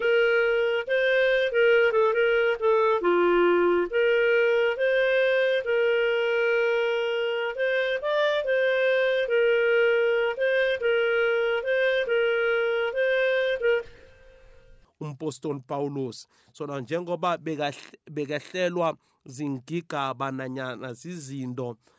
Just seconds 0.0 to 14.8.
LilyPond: \new Staff \with { instrumentName = "clarinet" } { \time 4/4 \tempo 4 = 139 ais'2 c''4. ais'8~ | ais'8 a'8 ais'4 a'4 f'4~ | f'4 ais'2 c''4~ | c''4 ais'2.~ |
ais'4. c''4 d''4 c''8~ | c''4. ais'2~ ais'8 | c''4 ais'2 c''4 | ais'2 c''4. ais'8 | }